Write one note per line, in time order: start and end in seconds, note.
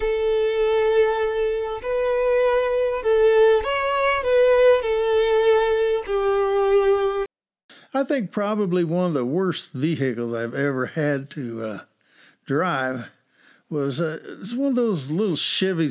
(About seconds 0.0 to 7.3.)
0.00 1.81 A4
1.82 3.02 B4
3.02 3.63 A4
3.63 4.23 C#5
4.23 4.82 B4
4.82 6.03 A4
6.06 7.26 G4